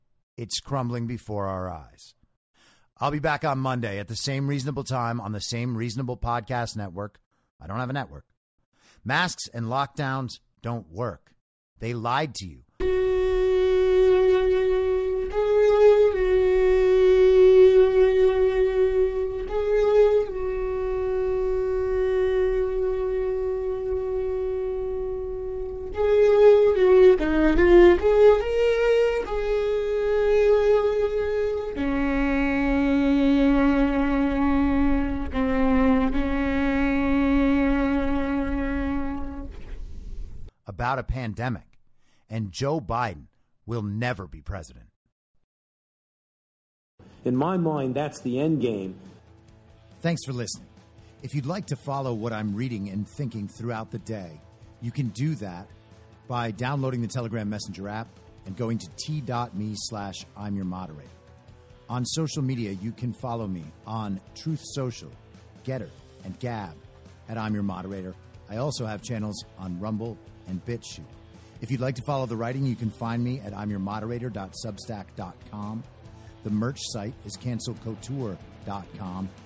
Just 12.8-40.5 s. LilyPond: \new Staff \with { instrumentName = "viola" } { \time 4/4 \tempo 4 = 72 fis'2. gis'4 | fis'1 | gis'4 fis'2.~ | fis'2.~ fis'8. gis'16~ |
gis'8. fis'8 dis'8 f'8 gis'8 ais'4 gis'16~ | gis'2~ gis'8. cis'4~ cis'16~ | cis'2. c'4 | cis'1 | }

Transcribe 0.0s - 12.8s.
It's crumbling before our eyes. I'll be back on Monday at the same reasonable time on the same reasonable podcast network. I don't have a network. Masks and lockdowns don't work. They lied to you